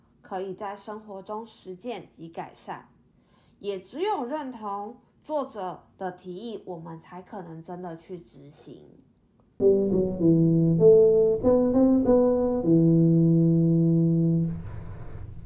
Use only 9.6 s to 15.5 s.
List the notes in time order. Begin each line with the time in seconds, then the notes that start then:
9.60 G3
9.92 F#3
10.19 E3
10.79 A3
11.43 B3
11.73 C4
12.05 B3
12.63 E3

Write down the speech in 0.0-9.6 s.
可以在生活中实践及改善。也只有认同作者的提议，我们才可能真的去执行。